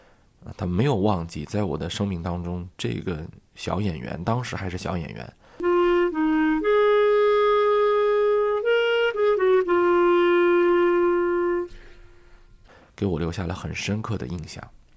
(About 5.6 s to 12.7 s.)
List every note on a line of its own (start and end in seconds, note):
5.60 6.10 F4
6.11 6.61 D#4
6.61 8.62 G#4
8.62 9.13 A#4
9.14 9.37 G#4
9.37 9.62 F#4
9.65 11.67 F4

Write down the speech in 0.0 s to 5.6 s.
他没有忘记在我的生命当中，这个小演员当时还是小演员，